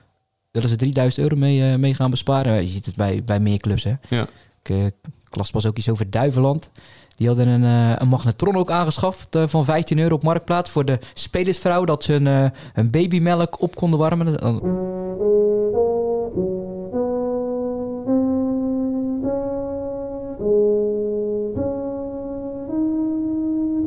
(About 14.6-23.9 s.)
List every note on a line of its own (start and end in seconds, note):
14.63 15.18 F#3
15.18 15.73 G#3
15.73 16.30 A#3
16.35 16.91 F#3
16.91 18.06 B3
18.06 19.21 C4
19.23 20.38 C#4
20.40 21.55 G#3
21.55 22.68 C#4
22.68 23.84 D#4